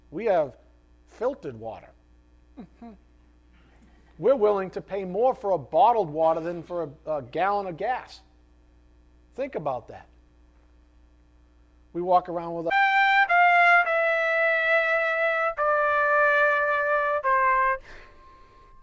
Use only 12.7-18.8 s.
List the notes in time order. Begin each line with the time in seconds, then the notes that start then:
12.70 G5
13.28 F5
13.85 E5
15.57 D5
17.23 C5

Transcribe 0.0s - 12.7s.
We have filtered water. Mm-hmm. We're willing to pay more for a bottled water than for a, a gallon of gas. Think about that. We walk around with a.